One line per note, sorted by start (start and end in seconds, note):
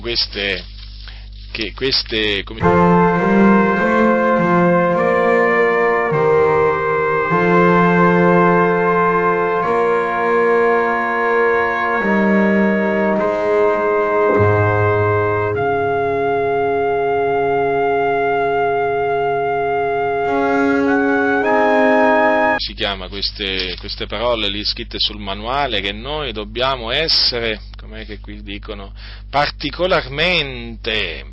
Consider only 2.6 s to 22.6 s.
2.60 3.19 F3
2.60 6.13 F4
2.60 3.19 A4
2.60 4.97 C5
3.19 3.78 G3
3.19 3.78 A#4
3.79 4.37 A3
3.79 5.54 C5
4.37 4.95 F3
4.95 6.11 A#3
4.95 6.11 D5
5.54 7.30 A#4
6.11 7.29 D#3
6.11 7.30 G4
6.11 9.61 C5
7.29 9.64 F3
7.29 12.01 F4
7.29 9.65 A4
9.61 12.00 A#3
9.61 13.18 A#4
9.61 13.14 C#5
12.00 13.18 G3
12.00 15.54 D#4
13.18 14.36 G#3
13.18 22.58 G#4
13.18 15.54 C5
14.37 15.54 G#2
15.54 20.24 C#3
15.54 21.41 C#4
15.54 20.85 F5
20.24 21.42 C#4
20.86 21.44 F#5
21.41 22.58 C4
21.41 22.58 D#4
21.41 22.58 G#5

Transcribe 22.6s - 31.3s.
si chiama, queste, queste parole lì scritte sul manuale, che noi dobbiamo essere, com'è che qui dicono, particolarmente,